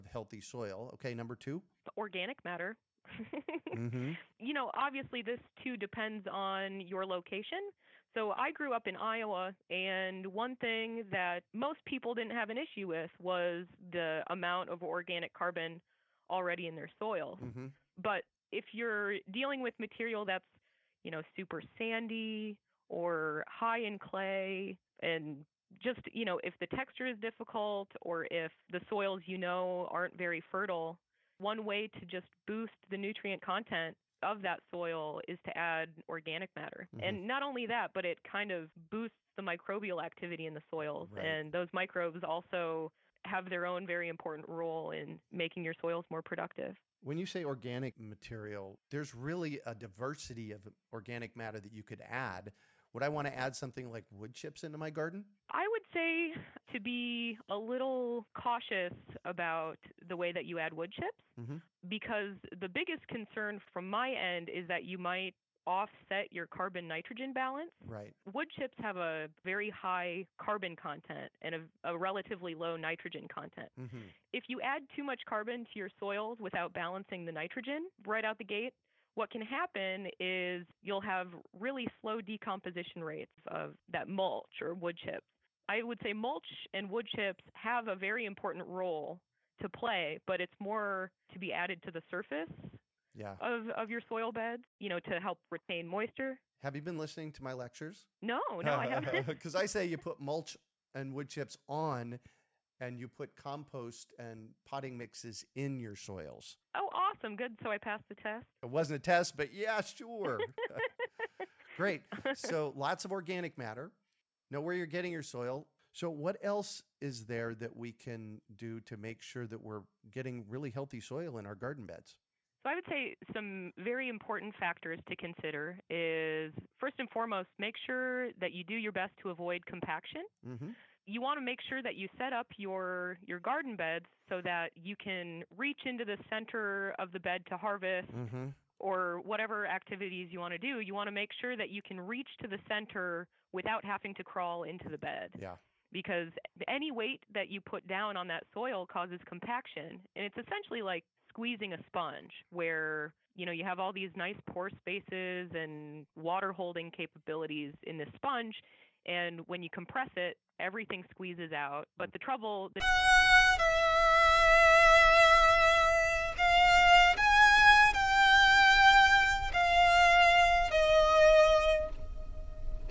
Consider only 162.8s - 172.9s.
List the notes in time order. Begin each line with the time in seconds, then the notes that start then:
162.80 F#5
163.58 E5
166.37 F5
167.16 G#5
167.93 G5
169.53 F5
170.71 D#5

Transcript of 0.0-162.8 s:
healthy soil. Okay. Number two? Organic matter. Mm-hmm. you know, obviously, this too depends on your location. So, I grew up in Iowa, and one thing that most people didn't have an issue with was the amount of organic carbon already in their soil. Mm-hmm. But if you're dealing with material that's, you know, super sandy or high in clay and just, you know, if the texture is difficult or if the soils you know aren't very fertile, one way to just boost the nutrient content of that soil is to add organic matter. Mhm. And not only that, but it kind of boosts the microbial activity in the soils. Right. And those microbes also have their own very important role in making your soils more productive. When you say organic material, there's really a diversity of organic matter that you could add. Would I want to add something like wood chips into my garden? I would say to be a little cautious about the way that you add wood chips Mhm. because the biggest concern from my end is that you might offset your carbon nitrogen balance. Right. Wood chips have a very high carbon content and a, a relatively low nitrogen content. Mm-hmm. If you add too much carbon to your soils without balancing the nitrogen right out the gate, what can happen is you'll have really slow decomposition rates of that mulch or wood chips. I would say mulch and wood chips have a very important role to play, but it's more to be added to the surface Yeah. of, of your soil beds, you know, to help retain moisture. Have you been listening to my lectures? No, no, I haven't. Because I say you put mulch and wood chips on and you put compost and potting mixes in your soils. oh, awesome. Good. So I passed the test. It wasn't a test, but yeah, sure. Great. So lots of organic matter. Know where you're getting your soil. So what else is there that we can do to make sure that we're getting really healthy soil in our garden beds? So I would say some very important factors to consider is first and foremost, make sure that you do your best to avoid compaction. Mm-hmm. You want to make sure that you set up your your garden beds so that you can reach into the center of the bed to harvest Mm-hmm. or whatever activities you want to do. You want to make sure that you can reach to the center without having to crawl into the bed Yeah. because any weight that you put down on that soil causes compaction and it's essentially like squeezing a sponge where you know you have all these nice pore spaces and water holding capabilities in this sponge and when you compress it everything squeezes out but the trouble the